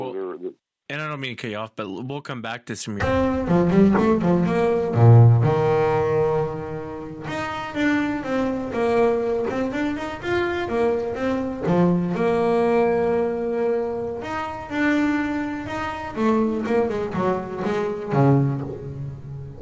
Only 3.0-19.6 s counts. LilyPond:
\new Staff \with { instrumentName = "double bass" } { \time 4/4 \tempo 4 = 123 c'4 f8 g8 a8 f8 ais4 | ais,4 dis2.~ | dis8. dis'4 d'4 c'4 ais16~ | ais4~ ais16 c'8 d'8 dis'8 f'4 ais16~ |
ais8. c'4 f4 ais4~ ais16~ | ais2. dis'4 | d'2 dis'4 a4 | ais8 gis8 fis4 gis4 cis4 | }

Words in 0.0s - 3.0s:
Also, Well- there, there- And I don't mean to cut you off, but we'll come back to some of